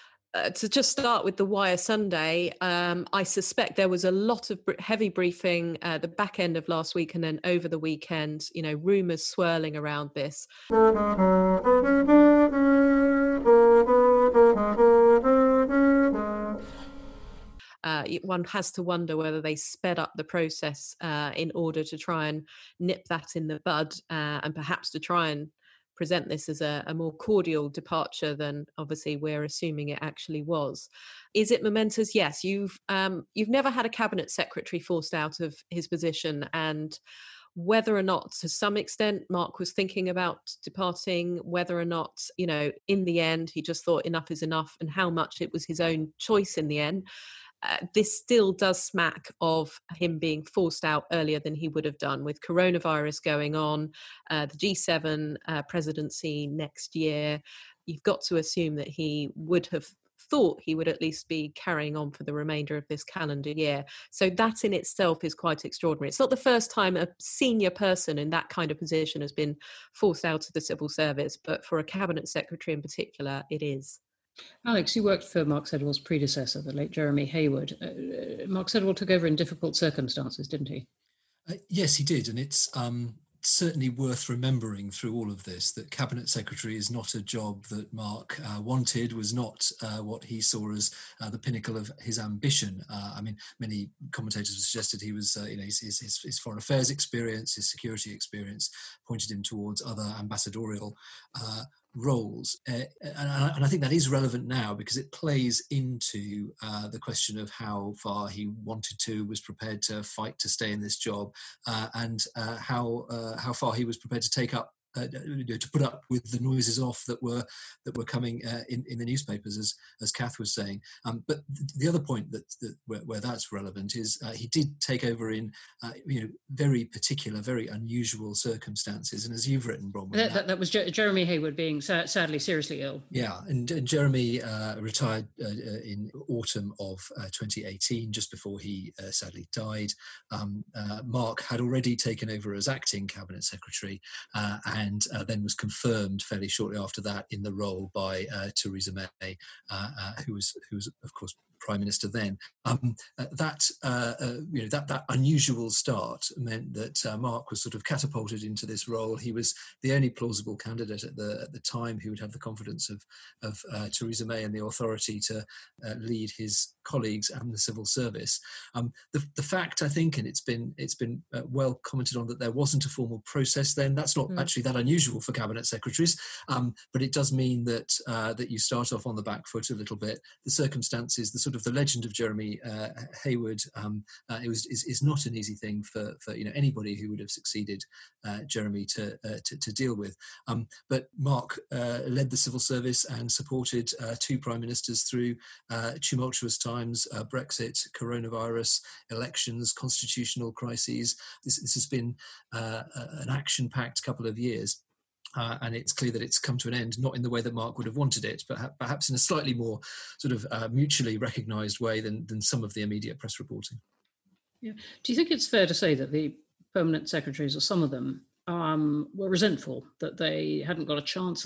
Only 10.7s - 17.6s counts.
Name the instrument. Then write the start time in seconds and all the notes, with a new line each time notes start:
bassoon
10.70 A3
10.93 G#3
11.16 F#3
11.62 B3
11.81 C#4
12.06 D4
12.50 C#4
13.44 A#3
13.85 B3
14.33 A#3
14.54 G#3
14.76 A#3
15.22 C4
15.67 C#4
16.12 G#3